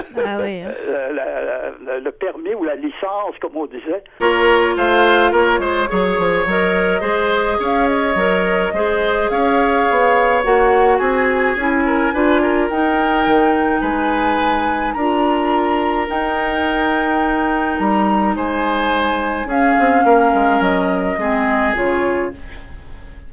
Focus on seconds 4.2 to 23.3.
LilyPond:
<<
  \new Staff \with { instrumentName = "flute" } { \time 4/4 \tempo 4 = 106 cis''4 f''4 cis''2 | dis''2 f''8 dis''4.~ | dis''4 f''2 fis''4 | gis''2. g''4~ |
g''4 gis''2 ais''4~ | ais''4 g''2. | ais''4 gis''2 f''4~ | f''4 dis''2 cis''4 | }
  \new Staff \with { instrumentName = "oboe" } { \time 4/4 ais'4 c''4 ais'8 c''8 cis''4~ | cis''4 c''4 cis''2 | c''4 cis''2. | gis'4. ais'8 b'8 ais'4.~ |
ais'4 b'2 ais'4~ | ais'1~ | ais'4 c''2 gis'4 | ais'2 gis'2 | }
  \new Staff \with { instrumentName = "clarinet" } { \time 4/4 f'2. gis'4 | ais'4 gis'2 ais'4 | gis'2. fis'4~ | fis'4 e'4 f'4 dis'4~ |
dis'2. f'4~ | f'4 dis'2.~ | dis'2. cis'4~ | cis'2 c'4 f'4 | }
  \new Staff \with { instrumentName = "bassoon" } { \time 4/4 ais4 a4 ais8 gis8 fis8 f8 | fis4 gis4 cis'4 fis4 | gis4 cis'4 b4 ais4 | c'4 cis'4 d'4 dis'4 |
dis4 gis2 d'4~ | d'4 dis'2. | g4 gis2 cis'8 c'8 | ais8 gis8 fis4 gis4 cis4 | }
>>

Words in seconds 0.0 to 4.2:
Ah hein. le, permis ou la licence, comme on disait,